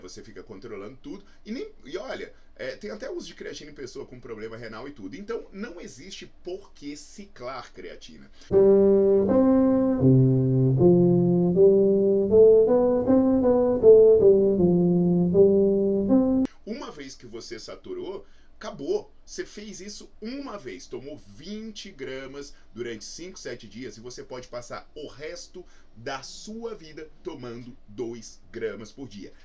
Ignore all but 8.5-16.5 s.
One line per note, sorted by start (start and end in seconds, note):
8.51 9.27 G3
9.28 10.00 C4
10.00 10.76 C3
10.79 11.54 F3
11.54 12.29 G3
12.29 12.67 A3
12.67 13.05 B3
13.06 13.42 C4
13.42 13.80 B3
13.82 14.20 A3
14.20 14.58 G3
14.58 15.33 F3
15.33 16.08 G3
16.08 16.45 C4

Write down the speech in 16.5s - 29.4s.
Uma vez que você saturou, acabou. Você fez isso uma vez, tomou 20 gramas durante 5, 7 dias e você pode passar o resto da sua vida tomando 2 gramas por dia.